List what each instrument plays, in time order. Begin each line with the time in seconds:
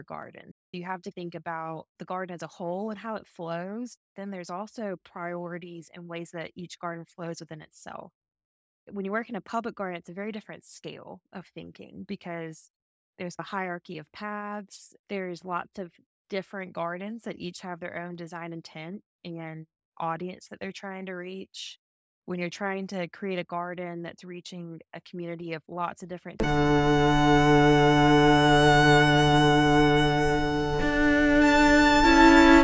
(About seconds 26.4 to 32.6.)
26.40 cello D3, viola D4, violin A4 F#5
30.80 cello D4
31.40 violin A5
32.03 cello C#4, viola E4